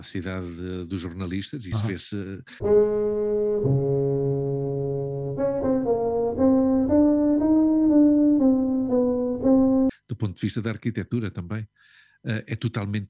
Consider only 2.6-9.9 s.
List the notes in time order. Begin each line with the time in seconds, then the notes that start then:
2.62 G#3
3.63 C#3
5.36 C#4
5.62 C4
5.85 A#3
6.37 C4
6.89 D4
7.40 D#4
7.89 D4
8.39 C4
8.89 B3
9.43 C4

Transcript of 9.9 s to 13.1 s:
do ponto de vista da arquitetura também, uh, é totalmente